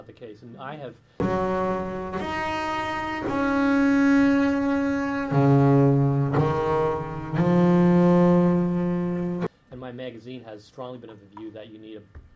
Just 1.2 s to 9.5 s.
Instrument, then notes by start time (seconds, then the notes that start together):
double bass
1.20 F#3
2.20 D#4
3.28 C#4
5.31 C#3
6.37 D#3
7.37 F3